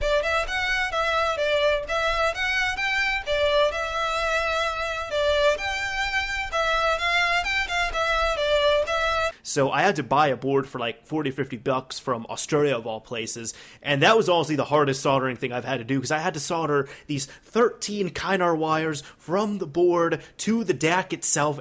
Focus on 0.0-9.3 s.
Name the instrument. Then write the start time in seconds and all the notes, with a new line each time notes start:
violin
0.01 D5
0.22 E5
0.47 F#5
0.91 E5
1.37 D5
1.88 E5
2.34 F#5
2.76 G5
3.26 D5
3.71 E5
5.10 D5
5.57 G5
6.52 E5
6.98 F5
7.44 G5
7.68 F5
7.93 E5
8.36 D5
8.86 E5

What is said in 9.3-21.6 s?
So i had to buy a board for like 40 50 bucks from australia of all places and that was honestly the hardest soldering thing i've had to do because i had to solder these 13 kynar wires from the board to the dac itself